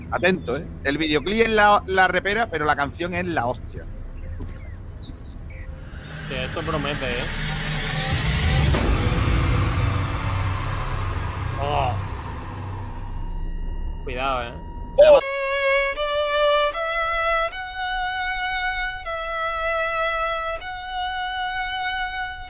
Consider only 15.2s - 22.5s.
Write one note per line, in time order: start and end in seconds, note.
15.20 15.95 C#5
15.95 16.72 D5
16.73 17.50 E5
17.51 19.04 F#5
19.04 20.58 E5
20.61 22.49 F#5